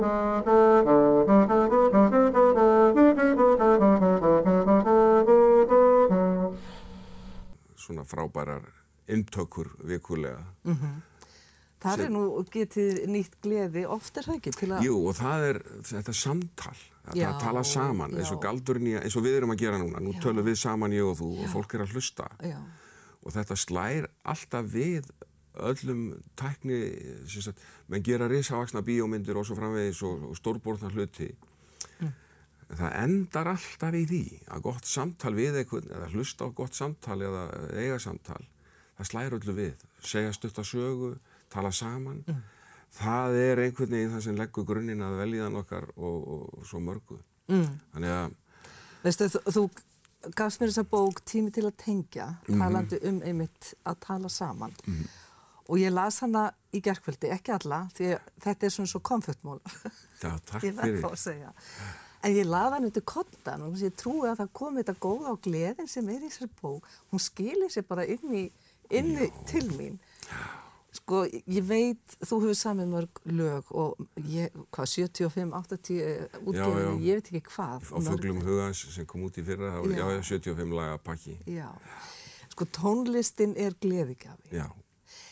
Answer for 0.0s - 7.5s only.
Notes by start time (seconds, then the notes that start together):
0.00 G#3
0.45 A3
0.84 D3
1.26 G3
1.47 A3
1.68 B3
1.92 G3
2.10 C4
2.33 B3
2.54 A3
2.94 D4
3.15 C#4
3.35 B3
3.58 A3
3.78 G3
3.99 F#3
4.20 E3
4.44 F#3
4.65 G3
4.83 A3
5.25 A#3
5.67 B3
6.08 F#3